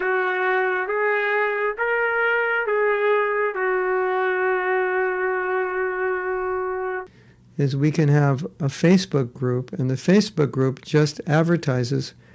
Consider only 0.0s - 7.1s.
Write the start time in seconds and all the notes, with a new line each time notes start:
0.00 F#4
0.87 G#4
1.78 A#4
2.66 G#4
3.54 F#4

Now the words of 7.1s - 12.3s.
is we can have a Facebook group, and the Facebook group just advertises